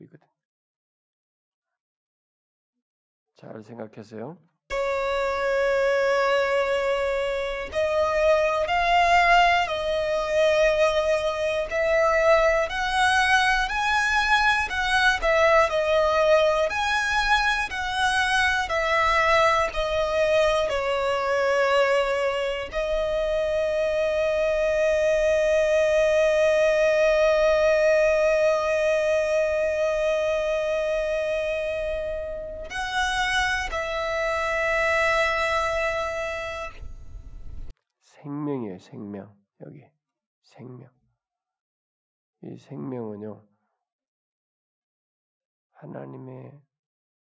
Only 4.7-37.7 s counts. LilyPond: \new Staff \with { instrumentName = "violin" } { \time 4/4 \tempo 4 = 60 cis''2. dis''4 | f''4 dis''2 e''4 | fis''4 gis''4 fis''8 e''8 dis''4 | gis''4 fis''4 e''4 dis''4 |
cis''2 dis''2~ | dis''1~ | dis''1 | fis''4 e''2. | }